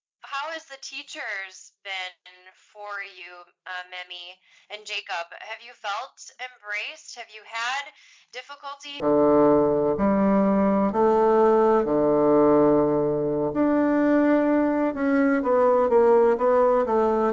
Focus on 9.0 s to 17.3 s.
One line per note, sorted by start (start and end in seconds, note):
9.00 9.95 D3
9.97 10.92 G3
10.92 11.84 A3
11.84 13.51 D3
13.53 14.94 D4
14.94 15.42 C#4
15.42 15.89 B3
15.89 16.36 A#3
16.37 16.85 B3
16.85 17.33 A3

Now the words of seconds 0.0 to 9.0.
How has the teachers been for you, uh, Mimi and Jacob? Have you felt embraced? Have you had difficulty?